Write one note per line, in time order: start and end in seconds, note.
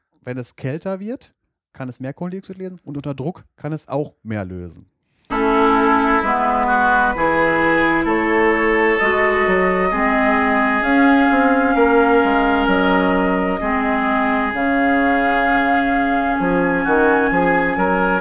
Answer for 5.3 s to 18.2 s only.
5.30 6.21 A3
5.30 6.23 C#4
5.30 6.67 E4
5.30 6.22 A4
6.22 7.14 G#3
6.22 7.15 B3
6.22 8.06 B4
6.67 7.13 F#4
7.15 8.04 E3
7.15 9.00 E4
7.15 8.04 G#4
8.04 8.97 A3
8.04 9.89 A4
8.04 8.98 C#5
8.98 9.46 G#3
8.98 9.90 F#4
8.98 10.82 D#5
9.46 9.91 F#3
9.90 10.81 G#3
9.90 10.83 C4
9.90 11.75 G#4
10.81 11.27 C#4
10.81 13.60 C#4
10.81 12.67 F5
11.30 11.75 C4
11.75 12.21 A#3
11.75 13.59 A#4
12.24 12.67 G#3
12.67 13.59 F#3
12.67 14.52 D#5
13.60 14.53 G#3
13.60 14.52 C4
13.60 16.83 G#4
14.53 16.37 C#3
14.53 18.21 C#4
14.53 16.36 F5
16.36 16.85 F3
16.36 18.20 G#5
16.83 17.31 D#3
16.83 17.29 F#4
17.31 17.76 F3
17.31 17.77 G#4
17.76 18.21 F#3
17.76 18.21 A#4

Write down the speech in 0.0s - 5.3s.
wenn es kälter wird, kann es mehr Kohlendioxid lesen und unter Druck kann es auch mehr lösen.